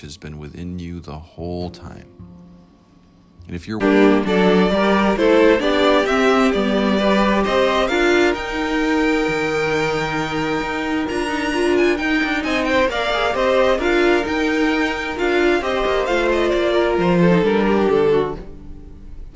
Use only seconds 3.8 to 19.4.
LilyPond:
<<
  \new Staff \with { instrumentName = "violin" } { \time 4/4 \tempo 4 = 132 g'4 d''2 c''4 | d''4 e''4 d''2 | dis''4 f''4 g''2~ | g''1 |
ais''4. gis''8 g''4 gis''8 g''8 | f''4 dis''4 f''4 g''4~ | g''4 f''4 dis''4 f''8 dis''8 | d''4 c''4 ais'4 a'4 | }
  \new Staff \with { instrumentName = "violin" } { \time 4/4 d'4 a'4 ais'4 a'4 | g'2. b'4 | c''4 ais'2.~ | ais'1~ |
ais'2. dis''8 c''8 | d''4 c''4 ais'2~ | ais'2 c''2~ | c''8 ais'4 a'4 g'4 fis'8 | }
  \new Staff \with { instrumentName = "viola" } { \time 4/4 ais4 d'4 g'4 e'4 | d'4 c'4 b4 g'4~ | g'4 f'4 dis'2~ | dis'1 |
f'8 dis'8 f'4 dis'2 | ais'8 gis'8 g'4 f'4 dis'4~ | dis'4 f'4 g'4 f'4~ | f'4.~ f'16 dis'16 d'2 | }
  \new Staff \with { instrumentName = "cello" } { \time 4/4 g4 fis4 g4 a4 | b4 c'4 g2 | c'4 d'4 dis'2 | dis2. dis'4 |
d'2 dis'8 d'8 c'4 | ais4 c'4 d'4 dis'4~ | dis'4 d'4 c'8 ais8 a4 | ais4 f4 g4 d4 | }
>>